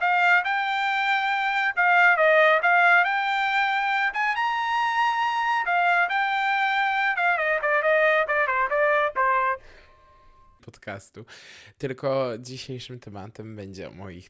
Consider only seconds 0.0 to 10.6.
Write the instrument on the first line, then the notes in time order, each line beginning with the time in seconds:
trumpet
0.00 F5
0.44 G5
1.76 F5
2.16 D#5
2.62 F5
3.04 G5
4.13 G#5
4.35 A#5
5.65 F5
6.09 G5
7.16 F5
7.37 D#5
7.62 D5
7.82 D#5
8.27 D5
8.47 C5
8.70 D5
9.16 C5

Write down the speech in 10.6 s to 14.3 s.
podcastu, tylko dzisiejszym tematem będzie o moich